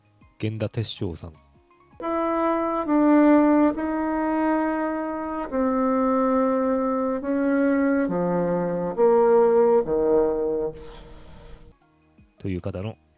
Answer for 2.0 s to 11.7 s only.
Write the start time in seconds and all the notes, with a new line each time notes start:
2.00 E4
2.86 D4
3.75 D#4
5.50 C4
7.21 C#4
8.08 F3
8.95 A#3
9.85 D#3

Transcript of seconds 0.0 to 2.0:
源田鉄章さん